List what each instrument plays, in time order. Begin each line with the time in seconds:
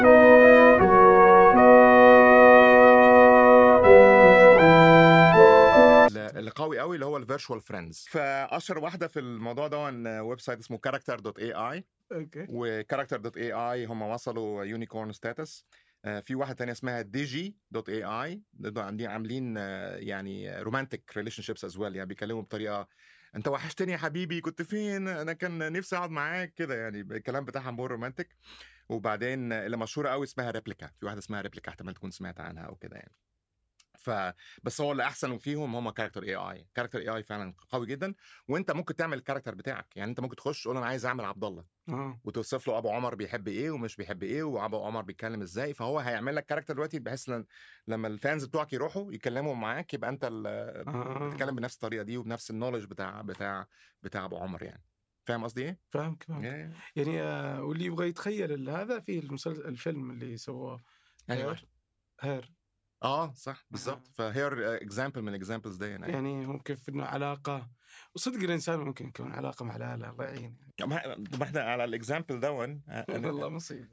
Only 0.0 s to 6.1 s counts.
0.00 tuba B3, trombone D#4, horn B4, trumpet D#5
0.40 trombone E4
0.78 tuba F#3, trombone F#4, horn A#4, trumpet C#5
1.52 tuba B3, horn B4, trumpet D#5
3.79 tuba G3, trombone B3, trumpet E5
4.22 tuba F#3
4.58 tuba E3, trombone E4, trumpet G5
5.32 tuba A3, horn C5, trumpet A5
5.71 tuba B3, horn D5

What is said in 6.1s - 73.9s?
اللي اللي قوي قوي اللي هو ال virtual friends فأشهر واحدة في الموضوع ده website اسمه Character dot AI أوكي. و Character dot AI هم وصلوا unicorn status في واحدة تانية اسمها Digi dot AI عاملين عاملين آه، يعني romantic relationships as well يعني بيكلموا بطريقة أنت وحشتني يا حبيبي كنت فين؟ أنا كان نفسي أقعد معاك. كده يعني الكلام بتاعهم more romantic وبعدين اللي مشهورة قوي اسمها Replika في واحدة اسمها Replika احتمال تكون سمعت عنها أو كده يعني. ف بس هو اللي أحسن فيهم هم Character AI. Character AI فعلا قوي جدا. وأنت ممكن تعمل ال character بتاعك. يعني أنت ممكن تخش تقول أنا عايز أعمل عبد الله. آه وتوصف له أبو عمر بيحب إيه ومش بيحب إيه وأبو عمر بيتكلم إزاي فهو هيعمل لك character دلوقتي بحيث لما ال fans بتوعك يروحوا يتكلموا معاك يبقى أنت ال- آه. بتتكلم بنفس الطريقة دي وبنفس ال knowledge بتاع بتاع بتاع أبو عمر يعني فاهم قصدي إيه؟ فاهمك فاهمك Yeah. يعني آه، واللي يبغى يتخيل هذا في المسلسل الفيلم اللي سواه. هير هير آه صح بالظبط ف Her example من ال examples دي يعني. يعني ممكن في إنه علاقة وصدق الإنسان ممكن يكون علاقة مع الآلة الله يعين ما إحنا على ال example دون والله مصيبة.